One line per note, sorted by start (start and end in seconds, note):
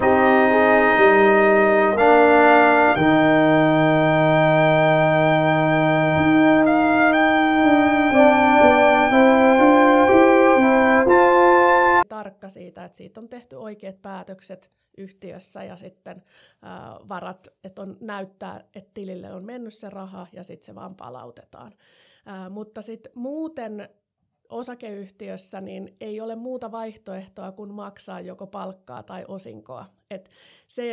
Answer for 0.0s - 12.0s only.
0.00 0.96 C4
0.00 1.96 D#4
0.00 0.50 G4
0.00 1.97 D#5
0.50 0.98 G#4
0.96 1.94 G3
0.96 8.11 A#4
1.94 2.92 A#3
1.94 2.97 D4
1.94 2.95 F5
2.95 6.16 D#3
2.95 8.14 D#4
2.95 6.64 G5
6.16 7.63 D#4
6.65 7.12 F5
7.12 11.06 G5
7.63 8.10 D4
8.10 8.59 C4
8.10 9.10 D4
8.10 9.11 D5
8.61 9.10 B3
9.10 9.58 C4
9.10 9.58 E4
9.10 12.03 C5
9.58 10.07 D4
9.58 10.07 F4
10.07 10.55 E4
10.07 10.56 G4
10.55 11.05 C4
10.55 11.06 E4
11.05 12.03 F4
11.05 12.03 A5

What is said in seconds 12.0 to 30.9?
tarkka siitä, että siitä on tehty oikeat päätökset yhtiössä ja sitten ää, varat, että on näyttää, että tilille on mennyt se raha ja sitten se vaan palautetaan. Ää, mutta sitten muuten osakeyhtiössä niin ei ole muuta vaihtoehtoa kuin maksaa joko palkkaa tai osinkoa. Et se,